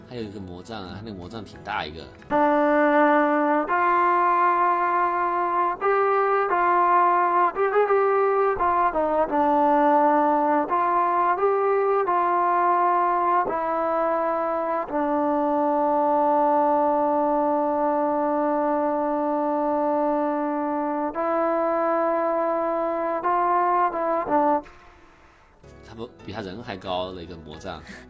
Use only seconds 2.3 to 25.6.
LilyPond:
\new Staff \with { instrumentName = "trombone" } { \time 4/4 \tempo 4 = 86 d'2 f'2~ | f'4 g'4 f'4. g'16 gis'16 | g'4 f'8 dis'8 d'2 | f'4 g'4 f'2 |
e'2 d'2~ | d'1~ | d'2. e'4~ | e'2 f'4 e'8 d'8 | }